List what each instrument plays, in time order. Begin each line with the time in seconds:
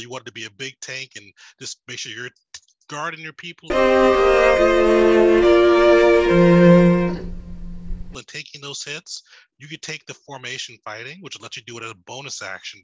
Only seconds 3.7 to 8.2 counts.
3.70 cello C4, viola G4, violin C5 D#5
4.14 cello A#3
4.57 cello A3, viola F4
5.41 cello A#3, violin A#4 D5
6.27 cello F3, violin C5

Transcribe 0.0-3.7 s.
that you wanted to be a big tank and just make sure you're guarding your people